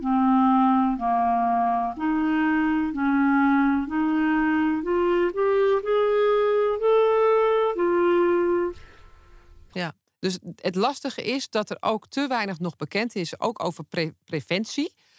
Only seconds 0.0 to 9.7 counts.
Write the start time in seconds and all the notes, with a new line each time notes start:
0.00 C4
0.97 A#3
1.97 D#4
2.93 C#4
3.87 D#4
4.83 F4
5.33 G4
5.82 G#4
6.79 A4
7.76 F4